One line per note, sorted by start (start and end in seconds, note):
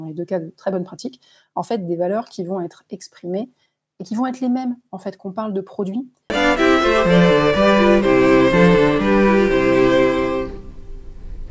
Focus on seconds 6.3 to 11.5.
6.30 6.58 B3
6.30 6.57 D4
6.30 6.54 D5
6.30 6.57 F5
6.57 6.83 C4
6.57 6.82 E4
6.57 6.80 G4
6.57 7.05 E5
6.80 7.05 A3
6.80 6.94 F4
6.80 7.53 C5
6.94 7.06 G4
7.05 7.29 F3
7.05 7.55 A4
7.05 8.01 D5
7.29 7.53 D3
7.54 8.04 G3
7.54 7.78 G4
7.54 8.02 B4
7.78 8.02 F4
8.01 8.51 C3
8.01 8.51 E4
8.01 8.51 G4
8.01 8.98 C5
8.51 8.73 F3
8.51 9.25 D4
8.51 9.02 A4
8.73 8.98 D3
8.99 9.48 G3
8.99 10.50 G4
8.99 9.48 B4
9.27 9.38 E4
9.38 9.50 F4
9.49 10.47 C3
9.49 10.47 E4
9.49 10.48 C5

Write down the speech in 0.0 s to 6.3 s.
dans les deux cas de très bonnes pratiques, en fait, des valeurs qui vont être exprimées et qui vont être les mêmes, en fait, qu'on parle de produits